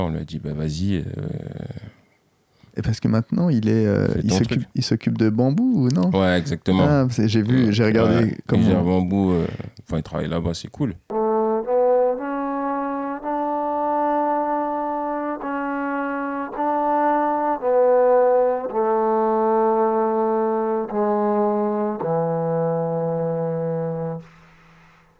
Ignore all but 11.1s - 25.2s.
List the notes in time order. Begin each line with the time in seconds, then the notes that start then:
11.10 A3
11.63 B3
12.17 C#4
13.22 D4
15.42 C#4
16.56 D4
17.60 B3
18.70 A3
20.90 G#3
22.01 E3